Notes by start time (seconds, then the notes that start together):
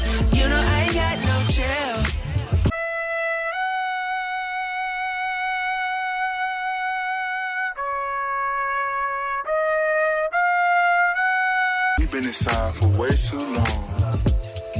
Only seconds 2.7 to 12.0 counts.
2.70 E5
3.52 F#5
7.76 C#5
9.45 D#5
10.32 F5
11.15 F#5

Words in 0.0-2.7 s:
you know I ain't got no chill.